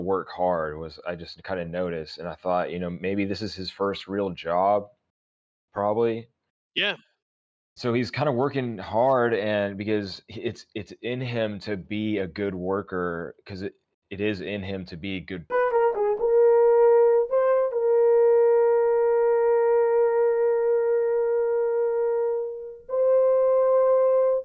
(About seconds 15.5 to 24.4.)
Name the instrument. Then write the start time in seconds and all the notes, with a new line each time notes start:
horn
15.50 B4
15.71 A#4
15.95 G#4
16.19 A#4
17.29 C5
17.72 A#4
22.88 C5